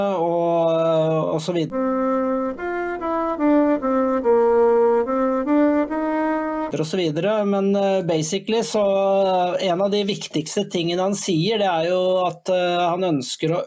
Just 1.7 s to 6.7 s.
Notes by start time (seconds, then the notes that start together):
1.70 C4
2.57 F4
2.99 E4
3.37 D4
3.80 C4
4.22 A#3
5.05 C4
5.45 D4
5.89 D#4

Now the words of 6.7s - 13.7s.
osv. Men eh, basically så en av de viktigste tingene han sier, det er jo at eh, han ønsker å